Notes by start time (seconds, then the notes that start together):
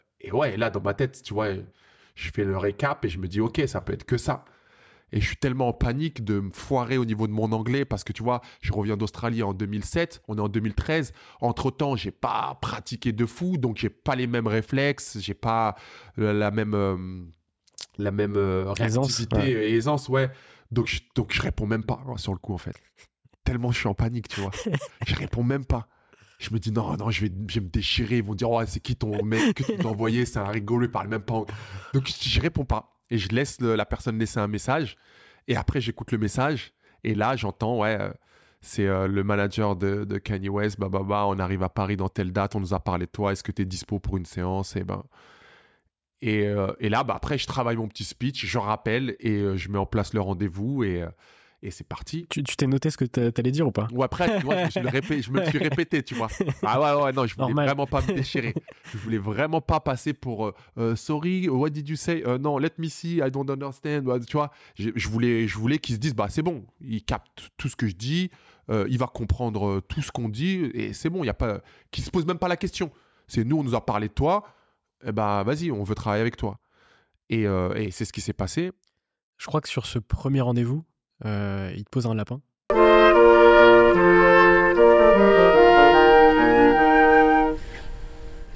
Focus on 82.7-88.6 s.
82.70 A3 F4 C5 D#5
83.13 A#3 A#4 D5
83.56 A#2
83.93 F3 A4 C5
84.75 A#3 A#4 D5
84.98 A3
85.12 G3 G4 D#5
85.35 F3
85.51 D#3 F4 F5
85.75 D3
85.91 D#3 G5
86.14 D#4
86.36 A#2 G#5
86.53 D4
86.71 D#3 D#4 G5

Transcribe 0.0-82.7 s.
et ouais, et là, dans ma tête, tu vois, je fais le récap et je me dis, ok, ça peut être que ça. Et je suis tellement en panique de me foirer au niveau de mon anglais parce que tu vois, je reviens d'Australie en 2007, on est en 2013. Entre temps, j'ai pas pratiqué de fou, donc j'ai pas les mêmes réflexes, j'ai pas la, la même euh, la même euh, Aisance, réactivité et aisance, ouais. Donc je, donc je réponds même pas hein, sur le coup en fait. Tellement je suis en panique, tu vois. je réponds même pas. Je me dis non non, je vais, je vais me déchirer. Ils vont dire ouais c'est qui ton mec que tu t'as envoyé, c'est un rigolo, il parle même pas. Donc je, je réponds pas et je laisse le- la personne laisser un message et après j'écoute le message et là j'entends ouais. euh, c'est euh, le manager de, de Kanye West, bah, bah, bah, on arrive à Paris dans telle date, on nous a parlé de toi, est-ce que tu es dispo pour une séance? Et ben, et, euh, et là, bah, après, je travaille mon petit speech, je rappelle et euh, je mets en place le rendez-vous et, euh, et c'est parti. Tu t'es noté ce que t'a- t'allais dire ou pas? Ou après, tu vois, je, me suis le répé- je me le suis répété, tu vois. Ah ouais, ouais, non, je voulais Normal. vraiment pas me déchirer. Je voulais vraiment pas passer pour euh, euh, sorry, what did you say? Euh, Non, let me see, I don't understand. Tu vois, je, je voulais, je voulais qu'ils se disent, bah c'est bon, il capte tout ce que je dis, euh, il va comprendre euh, tout ce qu'on dit et c'est bon, il y a pas, qu'il se pose même pas la question. C'est nous, on nous a parlé de toi, eh bah vas-y, on veut travailler avec toi. Et, euh, et c'est ce qui s'est passé. Je crois que sur ce premier rendez-vous, euh, il te pose un lapin.